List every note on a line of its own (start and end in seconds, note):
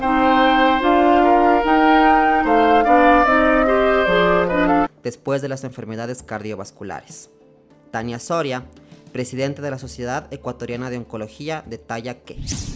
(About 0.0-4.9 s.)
0.00 0.81 C4
0.00 0.79 D#4
0.00 1.22 C5
0.00 0.81 G5
0.79 1.62 D4
0.79 1.60 F4
0.79 1.64 F5
1.23 2.44 A#4
1.64 2.84 D#4
1.64 2.44 D#4
1.64 2.45 G5
2.44 2.85 A3
2.44 2.84 C5
2.44 3.25 F5
2.84 3.24 B3
2.84 3.24 D4
2.84 3.65 D5
3.24 4.05 C4
3.24 3.66 D#4
3.24 4.04 D#5
3.66 4.06 G4
3.66 4.47 C5
4.04 4.87 F3
4.04 4.48 G#4
4.04 4.45 D5
4.47 4.87 D4
4.47 4.67 B4
4.47 4.67 D#5
4.67 4.87 A4
4.67 4.87 F5